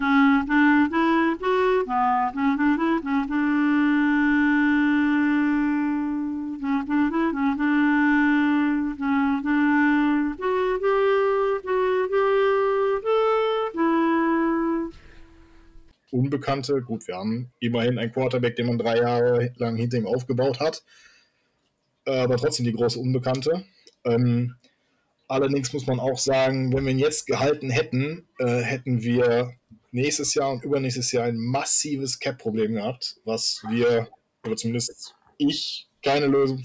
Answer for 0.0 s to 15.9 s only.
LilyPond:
\new Staff \with { instrumentName = "clarinet" } { \time 4/4 \tempo 4 = 129 cis'4 d'4 e'4 fis'4 | b4 cis'8 d'8 e'8 cis'8 d'4~ | d'1~ | d'2~ d'16 cis'8 d'8 e'8 cis'16~ |
cis'16 d'2. cis'8.~ | cis'16 d'2 fis'4 g'8.~ | g'4 fis'4 g'2 | a'4. e'2~ e'8 | }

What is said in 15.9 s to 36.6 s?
Unbekannte. Gut, wir haben immerhin einen Quarterback, den man drei Jahre lang hinter ihm aufgebaut hat, äh, aber trotzdem die große Unbekannte. Ähm, allerdings muss man auch sagen, wenn wir ihn jetzt gehalten hätten, äh, hätten wir nächstes Jahr und übernächstes Jahr ein massives Cap-Problem gehabt, was wir, oder zumindest ich, keine Lösung